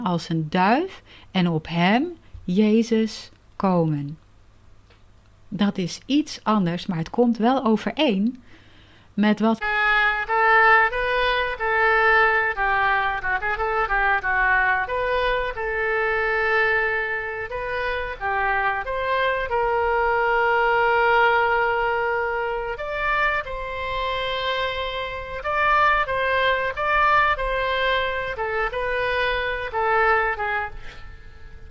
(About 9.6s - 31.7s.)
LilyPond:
\new Staff \with { instrumentName = "oboe" } { \time 4/4 \tempo 4 = 91 gis'4 a'4 b'4 a'4~ | a'8 g'4 fis'16 gis'16 a'8 g'8 fis'4 | b'4 a'2. | b'4 g'4 c''4 ais'4~ |
ais'1 | d''4 c''2. | d''4 c''4 d''4 c''4~ | c''8 a'8 b'4. a'4 gis'8 | }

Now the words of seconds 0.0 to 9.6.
als een duif en op hem, Jezus, komen. Dat is iets anders, maar het komt wel overeen met wat